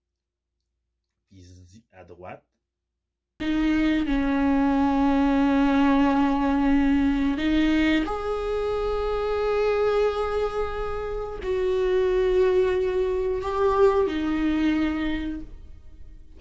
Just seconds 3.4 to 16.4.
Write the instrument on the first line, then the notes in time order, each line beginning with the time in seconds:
viola
3.40 D#4
4.06 C#4
7.37 D#4
8.05 G#4
11.42 F#4
13.41 G4
14.07 D#4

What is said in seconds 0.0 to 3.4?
Puis il se dit à droite,